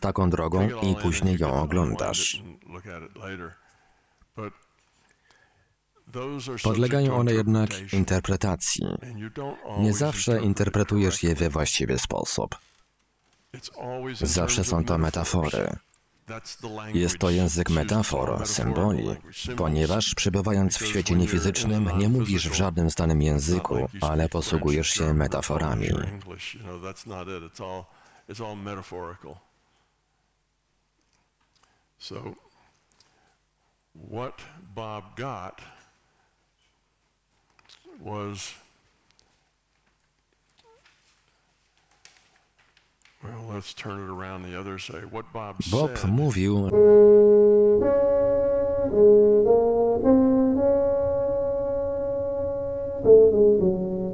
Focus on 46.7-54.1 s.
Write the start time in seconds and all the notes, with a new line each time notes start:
46.71 G#3
47.80 C#4
48.91 G#3
49.44 A#3
50.03 C4
50.55 C#4
53.04 A3
53.31 G#3
53.60 F#3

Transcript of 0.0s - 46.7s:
taką drogą i później ją oglądasz. Podlegają one jednak interpretacji. Nie zawsze interpretujesz je we właściwy sposób. Zawsze są to metafory. Jest to język metafor, symboli, ponieważ przebywając w świecie niefizycznym nie mówisz w żadnym znanym języku, ale posługujesz się metaforami. So, what Bob got was Bob mówił,